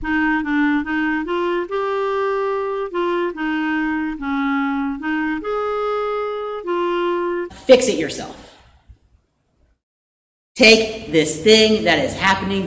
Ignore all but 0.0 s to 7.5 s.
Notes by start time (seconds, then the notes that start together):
0.02 D#4
0.43 D4
0.83 D#4
1.25 F4
1.68 G4
2.91 F4
3.34 D#4
4.18 C#4
4.99 D#4
5.41 G#4
6.64 F4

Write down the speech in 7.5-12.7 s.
fix it yourself. Take this thing that is happening,